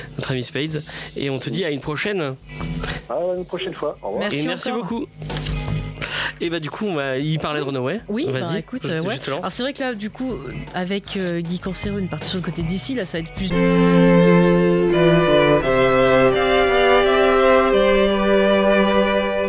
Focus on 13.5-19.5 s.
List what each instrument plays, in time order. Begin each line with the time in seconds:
13.50 cello F3, viola C4, violin A4 C5
14.23 viola F4
14.92 cello E3, violin B4 D5
15.26 cello D3
15.61 cello C3, viola G4, violin C5 E5
16.30 cello C4, violin D5 F5
16.68 cello B3
17.04 cello C4, violin E5
17.38 violin C5
17.72 cello G3, violin D5
18.11 violin B4